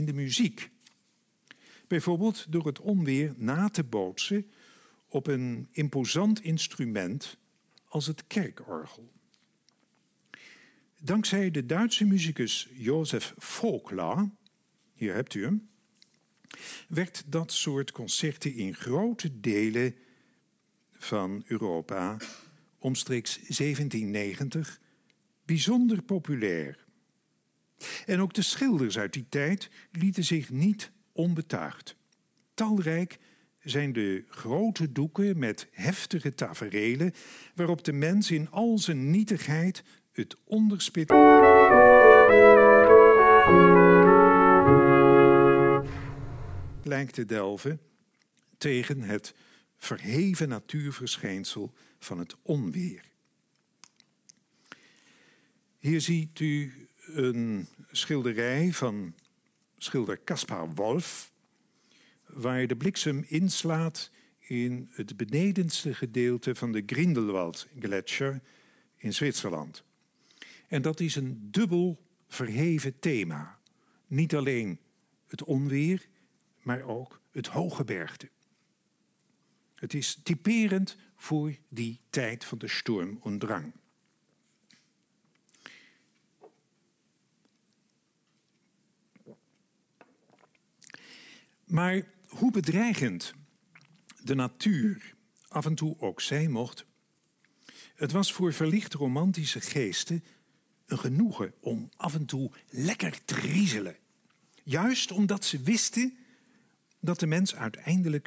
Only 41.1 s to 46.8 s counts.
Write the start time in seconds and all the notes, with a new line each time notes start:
41.10 D4 F#4 A4 F#5
41.39 C#4 E5
41.69 B3 B4 D5
42.00 A3
42.28 G#3 E4 E5
42.56 D5
42.86 A3 C#5
43.17 F#4 A4
43.43 F3 C#4 G#4
43.75 B4
44.04 F#3 A4
44.36 F#4
44.65 C#3 F4 G#4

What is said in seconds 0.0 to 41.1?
de muziek. Bijvoorbeeld door het onweer na te bootsen op een imposant instrument als het kerkorgel. Dankzij de Duitse muzikus Josef Vogler, hier hebt u hem, werd dat soort concerten in grote delen van Europa omstreeks 1790 bijzonder populair. En ook de schilders uit die tijd lieten zich niet onbetuigd. Talrijk zijn de grote doeken met heftige taferelen waarop de mens in al zijn nietigheid het onderspit